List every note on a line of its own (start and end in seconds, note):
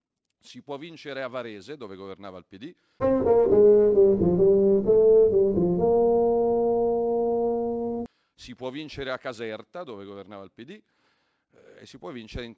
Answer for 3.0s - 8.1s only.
3.00 3.23 C4
3.25 3.48 A#3
3.50 3.94 G#3
3.94 4.17 G3
4.20 4.37 F3
4.37 4.83 G3
4.85 5.31 A3
5.31 5.54 G3
5.56 5.77 F3
5.77 8.06 A#3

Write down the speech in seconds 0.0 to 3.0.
si può vincere a Varese, dove governava il PD,